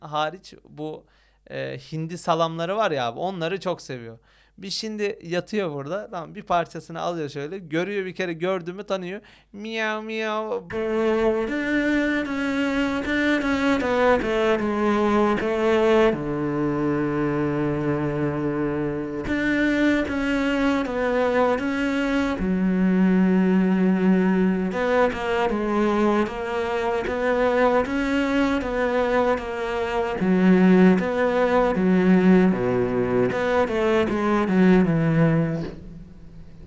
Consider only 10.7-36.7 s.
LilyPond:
\new Staff \with { instrumentName = "cello" } { \time 4/4 \tempo 4 = 77 a4 d'4 cis'4 d'8 cis'8 | b8 a8 gis4 a4 d4~ | d2. d'4 | cis'4 b4 cis'4 fis4~ |
fis2 b8 ais8 gis4 | ais4 b4 cis'4 b4 | ais4 fis4 b4 fis4 | b,4 b8 a8 gis8 fis8 e4 | }